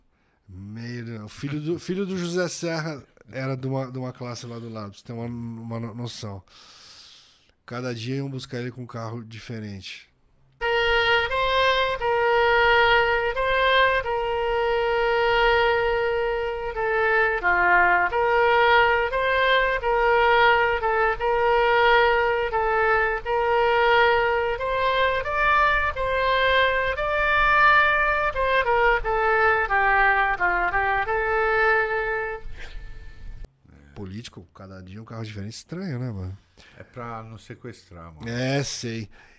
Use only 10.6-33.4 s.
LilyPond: \new Staff \with { instrumentName = "oboe" } { \time 4/4 \tempo 4 = 88 ais'4 c''4 ais'2 | c''4 ais'2.~ | ais'4 a'4 f'4 ais'4~ | ais'8 c''4 ais'4. a'8 ais'8~ |
ais'4. a'4 ais'4.~ | ais'8 c''4 d''4 c''4. | d''2 c''8 ais'8 a'4 | g'4 f'8 g'8 a'2 | }